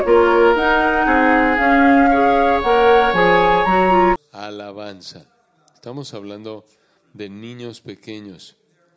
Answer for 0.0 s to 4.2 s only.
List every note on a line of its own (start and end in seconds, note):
0.00 0.55 A#3
0.00 0.56 F4
0.00 0.52 C#5
0.06 1.05 A#4
0.55 1.06 D#4
0.55 1.57 D#4
0.55 1.57 F#5
1.05 1.57 C4
1.05 2.09 G#4
1.57 2.09 C#4
1.57 2.62 C#4
1.57 2.60 F5
2.10 2.63 G#4
2.10 4.16 C#5
2.61 3.12 A#3
2.61 3.14 A#4
2.61 3.13 F#5
3.12 3.64 F3
3.12 3.65 G#4
3.12 3.64 G#5
3.64 4.16 F#3
3.64 3.90 F#4
3.64 4.15 A#5
3.90 4.15 F4